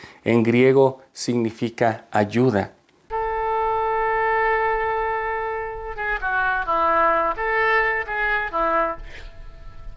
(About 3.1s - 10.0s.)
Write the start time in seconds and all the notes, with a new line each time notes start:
3.10 A4
5.96 G#4
6.20 F#4
6.65 E4
7.36 A4
8.06 G#4
8.51 E4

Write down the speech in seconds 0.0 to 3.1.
en griego significa ayuda,